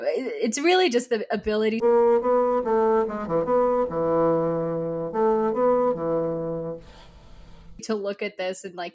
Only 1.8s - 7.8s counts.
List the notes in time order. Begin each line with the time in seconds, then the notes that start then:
1.80 A#3
2.21 B3
2.64 A3
3.07 G#3
3.27 E3
3.44 B3
3.89 E3
5.12 A3
5.53 B3
5.94 E3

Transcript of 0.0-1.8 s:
it's really just the ability